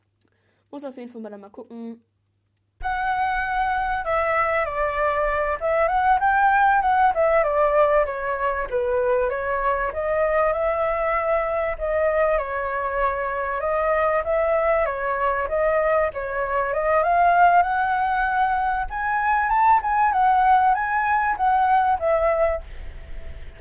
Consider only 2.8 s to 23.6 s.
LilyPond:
\new Staff \with { instrumentName = "flute" } { \time 4/4 \tempo 4 = 97 fis''2 e''4 d''4~ | d''8 e''8 fis''8 g''4 fis''8 e''8 d''8~ | d''8 cis''4 b'4 cis''4 dis''8~ | dis''8 e''2 dis''4 cis''8~ |
cis''4. dis''4 e''4 cis''8~ | cis''8 dis''4 cis''4 dis''8 f''4 | fis''2 gis''4 a''8 gis''8 | fis''4 gis''4 fis''4 e''4 | }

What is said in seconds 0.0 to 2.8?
Muss auf jeden Fall mal dann mal gucken.